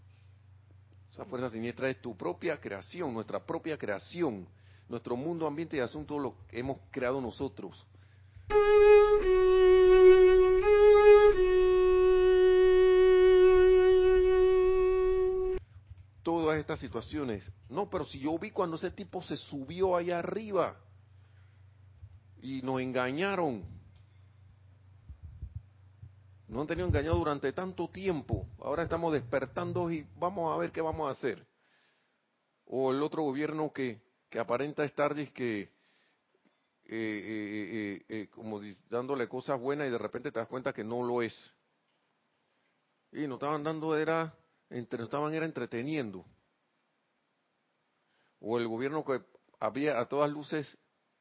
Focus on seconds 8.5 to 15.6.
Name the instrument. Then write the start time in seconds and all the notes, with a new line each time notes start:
viola
8.50 G#4
9.23 F#4
10.62 G#4
11.33 F#4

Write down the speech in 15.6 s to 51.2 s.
Todas estas situaciones. No, pero si yo vi cuando ese tipo se subió allá arriba y nos engañaron. Nos han tenido engañado durante tanto tiempo. Ahora estamos despertando y vamos a ver qué vamos a hacer. O el otro gobierno que, que aparenta estar que eh, eh, eh, como dándole cosas buenas y de repente te das cuenta que no lo es. Y nos estaban dando era, entre, nos estaban era entreteniendo. O el gobierno que había a todas luces